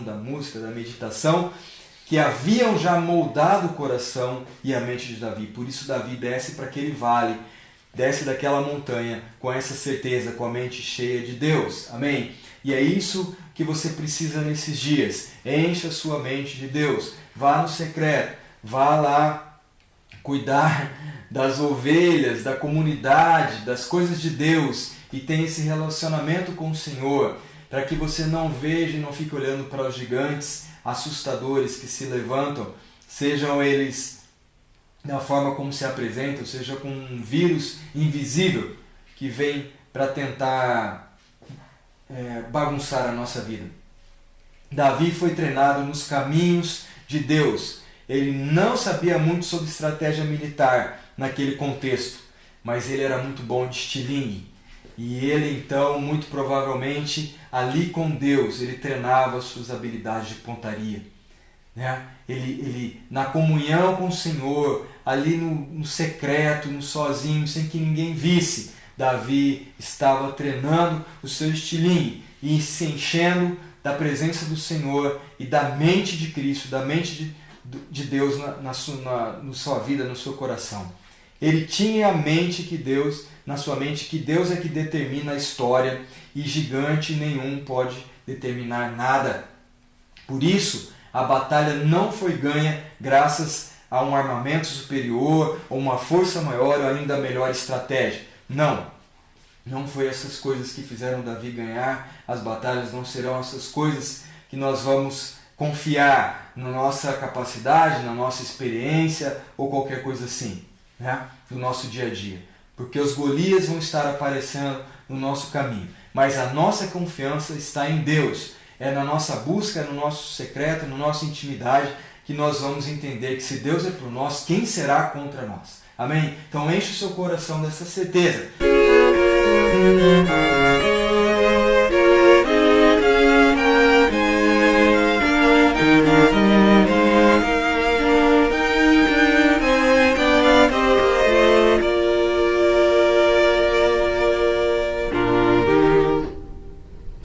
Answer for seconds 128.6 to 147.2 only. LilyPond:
<<
  \new Staff \with { instrumentName = "violin" } { \time 4/4 \tempo 4 = 109 cis''2. f''4 | dis''2 cis''4 dis''4 | f''4 g''4 gis''4. f''8~ | f''4 g''8 f''8 dis''4 f''4~ |
f''2 g''2 | gis''4 g''8 f''8 dis''2 | d''1~ | d''2 ais'2 | }
  \new Staff \with { instrumentName = "violin" } { \time 4/4 gis'4 ais'4. c''8 cis''4~ | cis''4 c''4 ais'4 gis'4~ | gis'4 ais'4 c''2 | ais'2. c''4 |
ais'1 | c''4 d''4 c''2 | ais'1~ | ais'2 f'4 g'4 | }
  \new Staff \with { instrumentName = "viola" } { \time 4/4 f'2 fis'4 gis'4~ | gis'2 f'4 dis'4 | cis'2 dis'2 | d'4 dis'8 d'8 dis'2~ |
dis'4 d'4 dis'2~ | dis'4 d'4 g'4 f'4~ | f'1~ | f'2 d'4 dis'4 | }
  \new Staff \with { instrumentName = "cello" } { \time 4/4 cis'8 b8 ais8 gis8 fis8 f8 dis8 cis8 | gis2 ais4 c'4 | cis'4 ais4 gis2 | ais4 dis4 g4 gis4 |
ais2 dis'4 d'4 | c'4 b4 c'8 ais8 a4 | ais1~ | ais2 ais,4 dis4 | }
>>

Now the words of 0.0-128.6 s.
da música, da meditação, que haviam já moldado o coração e a mente de Davi. Por isso Davi desce para aquele vale, desce daquela montanha com essa certeza, com a mente cheia de Deus. Amém? E é isso que você precisa nesses dias. Encha sua mente de Deus. Vá no secreto, vá lá cuidar das ovelhas, da comunidade, das coisas de Deus e tenha esse relacionamento com o Senhor, para que você não veja e não fique olhando para os gigantes assustadores que se levantam, sejam eles da forma como se apresentam, seja com um vírus invisível que vem para tentar é, bagunçar a nossa vida. Davi foi treinado nos caminhos de Deus. Ele não sabia muito sobre estratégia militar naquele contexto, mas ele era muito bom de estilingue. E ele então, muito provavelmente, ali com Deus, ele treinava suas habilidades de pontaria. Né? Ele, ele, na comunhão com o Senhor, ali no, no secreto, no sozinho, sem que ninguém visse, Davi estava treinando o seu estilingue e se enchendo da presença do Senhor e da mente de Cristo, da mente de, de Deus na, na, sua, na, na sua vida, no seu coração. Ele tinha a mente que Deus na sua mente que Deus é que determina a história e gigante nenhum pode determinar nada. Por isso, a batalha não foi ganha graças a um armamento superior, ou uma força maior, ou ainda melhor estratégia. Não. Não foi essas coisas que fizeram Davi ganhar as batalhas, não serão essas coisas que nós vamos confiar na nossa capacidade, na nossa experiência ou qualquer coisa assim, né? no nosso dia a dia porque os Golias vão estar aparecendo no nosso caminho. Mas a nossa confiança está em Deus. É na nossa busca, no nosso secreto, na nossa intimidade que nós vamos entender que se Deus é por nós, quem será contra nós? Amém? Então enche o seu coração dessa certeza.